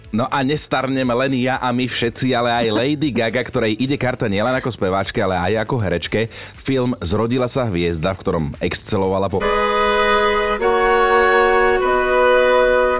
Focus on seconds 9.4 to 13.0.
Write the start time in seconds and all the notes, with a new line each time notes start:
9.40 G#3 G#4 B4 D#5
10.58 A#3 F#4 C#5 F#5
11.80 B3 B4 D#5